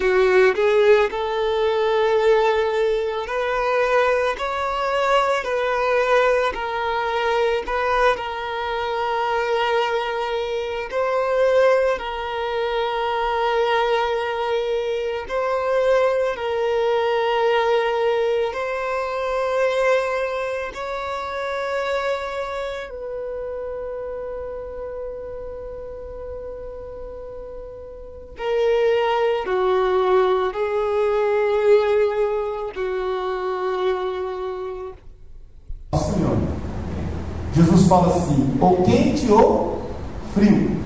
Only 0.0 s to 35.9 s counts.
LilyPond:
\new Staff \with { instrumentName = "violin" } { \time 4/4 \tempo 4 = 55 fis'8 gis'8 a'2 b'4 | cis''4 b'4 ais'4 b'8 ais'8~ | ais'2 c''4 ais'4~ | ais'2 c''4 ais'4~ |
ais'4 c''2 cis''4~ | cis''4 b'2.~ | b'2 ais'4 fis'4 | gis'2 fis'2 | }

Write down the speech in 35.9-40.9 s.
do Senhor. Jesus fala assim: ou quente ou frio,